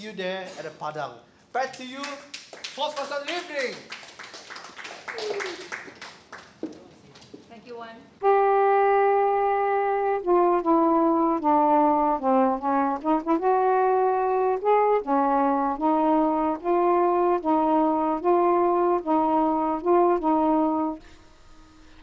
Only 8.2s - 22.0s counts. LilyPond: \new Staff \with { instrumentName = "saxophone" } { \time 4/4 \tempo 4 = 150 g'1~ | g'4 f'4 e'2 | d'2 c'4 cis'4 | dis'8 e'8 fis'2. |
gis'4 cis'2 dis'4~ | dis'4 f'2 dis'4~ | dis'4 f'2 dis'4~ | dis'4 f'4 dis'2 | }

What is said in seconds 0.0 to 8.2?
you there at the Padang. Back to you, Toastmasters evening. Thank you, Wan.